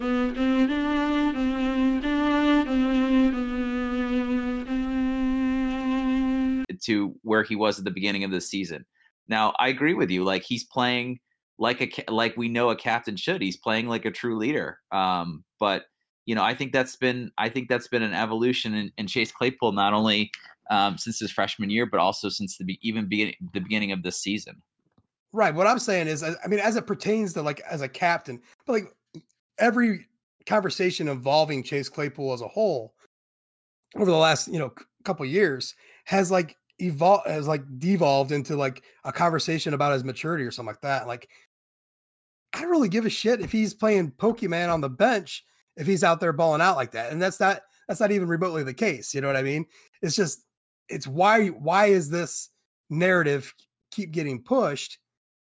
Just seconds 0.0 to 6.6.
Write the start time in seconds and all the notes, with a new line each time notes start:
0.00 B3
0.35 C4
0.68 D4
1.33 C4
2.02 D4
2.65 C4
3.32 B3
4.66 C4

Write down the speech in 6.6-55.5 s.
to where he was at the beginning of the season. Now, I agree with you. Like he's playing like a like we know a captain should. He's playing like a true leader. Um, but you know, I think that's been I think that's been an evolution in, in Chase Claypool not only um, since his freshman year, but also since the be- even beginning the beginning of this season. Right. What I'm saying is, I mean, as it pertains to like as a captain, but like every conversation involving Chase Claypool as a whole over the last you know couple years has like evolved has like devolved into like a conversation about his maturity or something like that. Like, I don't really give a shit if he's playing Pokemon on the bench if he's out there balling out like that, and that's not that's not even remotely the case. You know what I mean? It's just it's why why is this narrative keep getting pushed